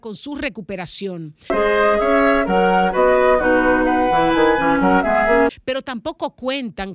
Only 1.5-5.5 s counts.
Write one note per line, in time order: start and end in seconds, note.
1.50 1.99 G#3
1.50 2.44 G#4
1.50 1.97 C5
1.50 1.99 D#5
1.99 2.47 C#4
1.99 2.45 C#5
1.99 2.46 E5
2.44 2.93 F#3
2.44 2.91 A#4
2.44 2.92 A#4
2.44 2.93 F#5
2.91 3.41 B3
2.91 3.38 F#4
2.91 3.38 B4
2.91 3.40 D#5
3.38 4.10 B2
3.38 4.09 D#4
3.38 3.85 F#4
3.38 3.85 B4
3.85 4.79 B4
3.85 4.31 F#5
4.10 4.33 E3
4.10 4.57 E4
4.33 4.58 D#3
4.33 4.80 G#5
4.57 4.80 E3
4.57 5.03 C#4
4.80 5.03 F#3
4.80 5.03 A#4
4.80 5.01 F#5
5.01 5.26 G#3
5.01 5.27 B3
5.01 5.49 G#4
5.01 5.48 E5
5.26 5.49 A#3
5.26 5.49 C#4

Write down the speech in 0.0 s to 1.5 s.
con su recuperación.